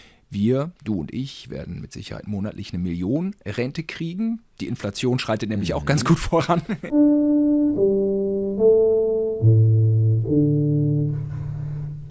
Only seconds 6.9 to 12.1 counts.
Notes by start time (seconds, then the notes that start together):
6.90 D4
7.75 G3
8.57 A3
9.41 A2
10.27 D3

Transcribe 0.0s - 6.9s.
wir, du und ich, werden mit Sicherheit monatlich eine Million Rente kriegen. Die Inflation schreitet nämlich Mhm. auch ganz gut voran.